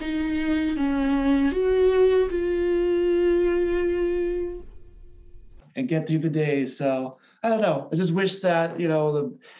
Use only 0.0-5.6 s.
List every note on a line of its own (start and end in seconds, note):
0.00 0.77 D#4
0.77 1.52 C#4
1.52 2.29 F#4
2.29 4.60 F4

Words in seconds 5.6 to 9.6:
and get through the day. So I don't know. I just wish that you know the,